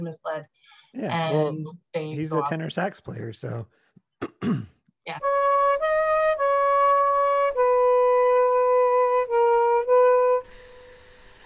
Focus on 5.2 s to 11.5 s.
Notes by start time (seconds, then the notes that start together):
5.20 C#5
5.79 D#5
6.36 C#5
7.54 B4
9.27 A#4
9.85 B4